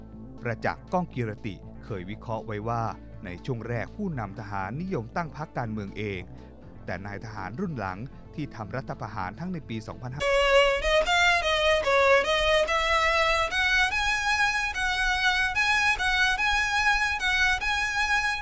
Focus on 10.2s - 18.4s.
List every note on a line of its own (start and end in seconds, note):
10.20 10.81 C#5
10.81 11.02 D#5
11.06 11.41 F5
11.41 11.83 D#5
11.84 12.24 C#5
12.24 12.65 D#5
12.67 13.50 E5
13.50 13.90 F#5
13.90 14.73 G#5
14.74 15.54 F#5
15.54 15.96 G#5
15.99 16.37 F#5
16.37 17.19 G#5
17.19 17.60 F#5
17.60 18.42 G#5